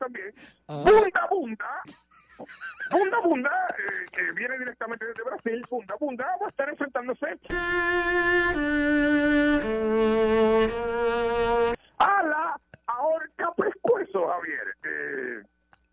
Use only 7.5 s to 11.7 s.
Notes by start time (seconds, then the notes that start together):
7.50 F4
8.54 D4
9.62 A3
10.69 A#3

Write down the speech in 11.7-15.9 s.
a la Ahorca Pescuezo, Javier. Eh,